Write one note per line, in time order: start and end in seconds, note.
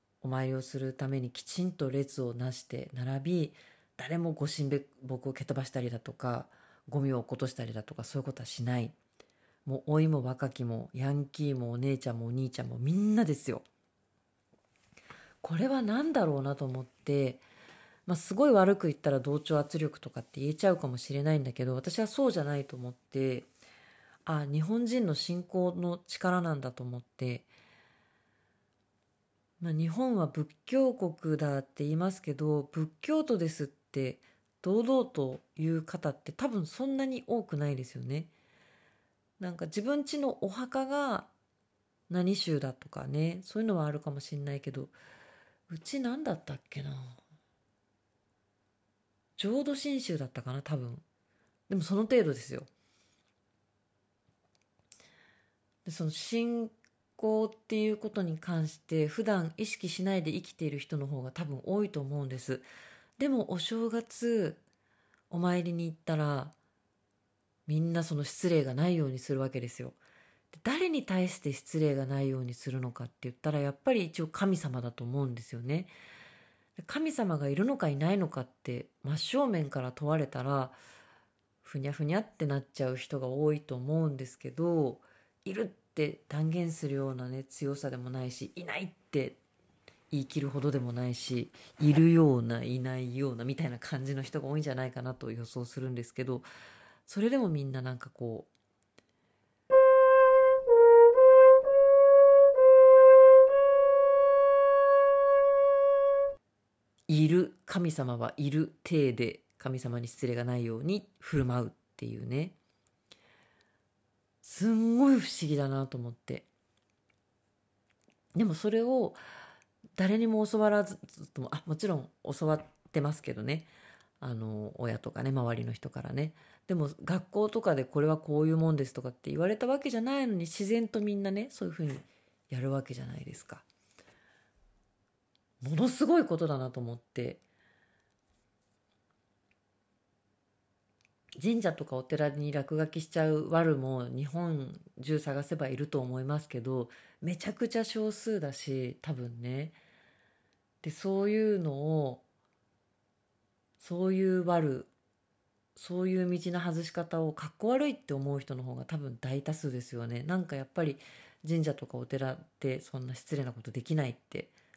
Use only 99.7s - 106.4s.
99.70 100.63 C5
100.67 101.13 A#4
101.13 101.60 C5
101.63 102.54 C#5
102.54 103.48 C5
103.48 106.34 C#5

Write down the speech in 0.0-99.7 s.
お参りをするためにきちんと列をなして並び誰もご神木を蹴飛ばしたりだとかゴミを落としたりだとかそういうことはしないもう老いも若きもヤンキーもお姉ちゃんもお兄ちゃんもみんなですよ。これは何だろうなと思って、まあ、すごい悪く言ったら同調圧力とかって言えちゃうかもしれないんだけど私はそうじゃないと思ってあ日本人の信仰の力なんだと思って、まあ、日本は仏教国だって言いますけど仏教徒ですって堂々と言う方って多分そんなに多くないですよね。なんか自分家のお墓が何宗だとかねそういうのはあるかもしんないけどうち何だったっけな？浄土真宗だったかな多分。でもその程度ですよ。でその信仰っていうことに関して普段意識しないで生きている人の方が多分多いと思うんです。でもお正月お参りに行ったらみんなその失礼がないようにするわけですよ。で誰に対して失礼がないようにするのかって言ったらやっぱり一応神様だと思うんですよね。神様がいるのかいないのかって真正面から問われたらふにゃふにゃってなっちゃう人が多いと思うんですけどいるって断言するようなね強さでもないしいないって言い切るほどでもないしいるようないないようなみたいな感じの人が多いんじゃないかなと予想するんですけどそれでもみんななんかこう